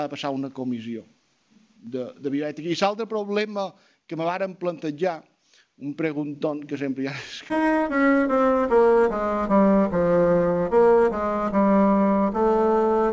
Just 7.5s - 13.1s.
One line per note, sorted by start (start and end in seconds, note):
7.50 7.89 D#4
7.89 8.28 C#4
8.28 8.68 C4
8.69 9.09 A#3
9.10 9.48 G#3
9.48 9.88 G3
9.91 10.70 F3
10.70 11.10 A#3
11.10 11.50 G#3
11.51 12.31 G3
12.33 13.13 A3